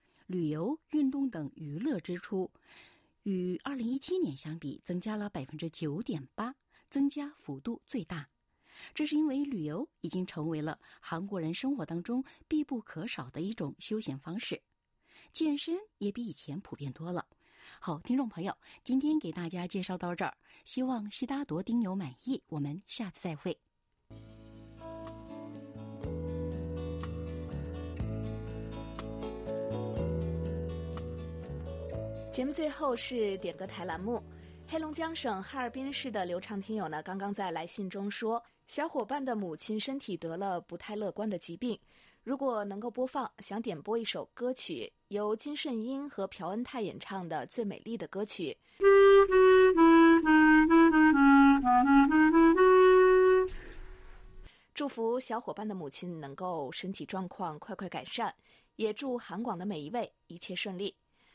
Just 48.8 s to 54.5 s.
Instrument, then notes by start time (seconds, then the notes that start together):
clarinet
48.80 G4
49.28 F#4
49.73 E4
50.22 D#4
50.67 E4
50.90 D#4
51.12 C#4
51.61 B3
51.83 C#4
52.07 D#4
52.30 E4
52.54 F#4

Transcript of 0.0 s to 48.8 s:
旅游、运动等娱乐支出。与二零一七年相比，增加了百分之九点八，增加幅度最大。这是因为旅游已经成为了韩国人生活当中必不可少的一种休闲方式，健身也比以前普遍多了。好，听众朋友，今天给大家介绍到这儿，希望悉达多丁友满意。我们下次再会。节目最后是点歌台栏目。黑龙江省哈尔滨市的刘畅听友呢，刚刚在来信中说，小伙伴的母亲身体得了不太乐观的疾病，如果能够播放，想点播一首歌曲，由金顺英和朴恩泰演唱的《最美丽的歌曲》，